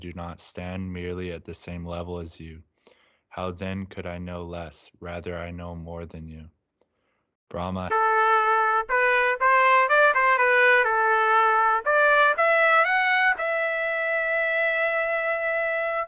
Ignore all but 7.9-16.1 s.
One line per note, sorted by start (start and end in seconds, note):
7.90 8.86 A4
8.89 9.38 B4
9.40 9.88 C5
9.88 10.13 D5
10.14 10.37 C5
10.37 10.84 B4
10.84 11.83 A4
11.85 12.34 D5
12.37 12.84 E5
12.84 13.34 F#5
13.37 16.08 E5